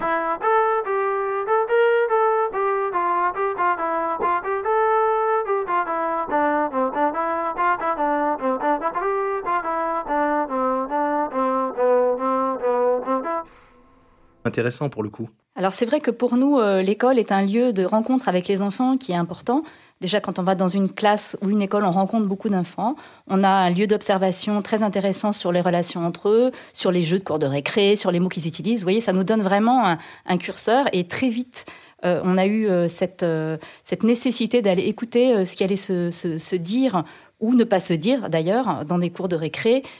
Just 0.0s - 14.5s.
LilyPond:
\new Staff \with { instrumentName = "trombone" } { \time 4/4 \tempo 4 = 143 e'4 a'4 g'4. a'8 | ais'4 a'4 g'4 f'4 | g'8 f'8 e'4 f'8 g'8 a'4~ | a'4 g'8 f'8 e'4 d'4 |
c'8 d'8 e'4 f'8 e'8 d'4 | c'8 d'8 e'16 f'16 g'4 f'8 e'4 | d'4 c'4 d'4 c'4 | b4 c'4 b4 c'8 e'8 | }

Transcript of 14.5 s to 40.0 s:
intéressant pour le coup? Alors c'est vrai que pour nous, euh, l'école est un lieu de rencontre avec les enfants qui est important. Déjà, quand on va dans une classe ou une école, on rencontre beaucoup d'enfants. On a un lieu d'observation très intéressant sur les relations entre eux, sur les jeux de cours de récré, sur les mots qu'ils utilisent. Vous voyez, ça nous donne vraiment un, un curseur et très vite, euh, on a eu euh, cette, euh, cette nécessité d'aller écouter ce qui allait se, se dire ou ne pas se dire, d'ailleurs, dans des cours de récré,